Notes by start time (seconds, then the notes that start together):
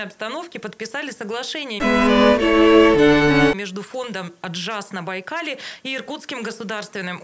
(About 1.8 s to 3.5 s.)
1.80 G#3 B3 B4 E5
2.08 D5
2.35 A3 E4 A4 C#5
2.94 D3 D4 F#5
3.27 C#4